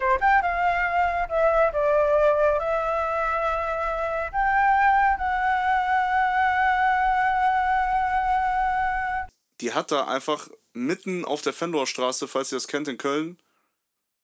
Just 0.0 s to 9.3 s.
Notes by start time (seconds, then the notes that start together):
0.00 C5
0.20 G5
0.42 F5
1.28 E5
1.73 D5
2.59 E5
4.32 G5
5.17 F#5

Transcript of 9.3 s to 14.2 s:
die hat da einfach mitten auf der Fendorstraße, falls ihr das kennt in Köln,